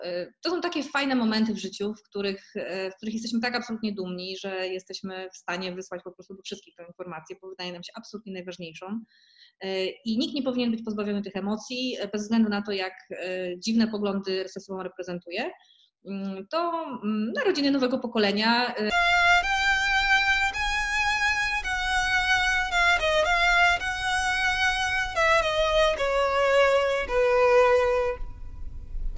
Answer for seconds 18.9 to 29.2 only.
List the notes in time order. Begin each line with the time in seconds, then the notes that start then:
18.90 F5
19.43 G5
20.53 G#5
21.63 F#5
22.71 F5
22.99 D#5
23.24 F5
23.79 F#5
25.15 E5
25.41 D#5
25.97 C#5
27.08 B4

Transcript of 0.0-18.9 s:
E, to są takie fajne momenty w życiu, w których, e, w których jesteśmy tak absolutnie dumni, że jesteśmy w stanie wysłać po prostu do wszystkich tę informację, bo wydaje nam się absolutnie najważniejszą. E, I nikt nie powinien być pozbawiony tych emocji, bez względu na to, jak dziwne poglądy sobą reprezentuje. Mm, to mm, narodziny nowego pokolenia